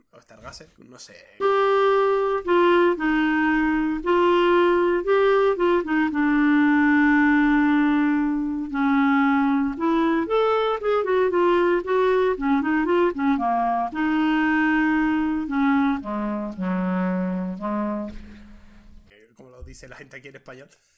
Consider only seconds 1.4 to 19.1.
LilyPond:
\new Staff \with { instrumentName = "clarinet" } { \time 4/4 \tempo 4 = 115 g'2 f'4 dis'4~ | dis'4 f'2 g'4 | f'8 dis'8 d'2.~ | d'2 cis'2 |
e'4 a'4 gis'8 fis'8 f'4 | fis'4 cis'8 dis'8 f'8 cis'8 ais4 | dis'2. cis'4 | gis4 fis2 gis4 | }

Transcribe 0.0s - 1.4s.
o Stargazer, no sé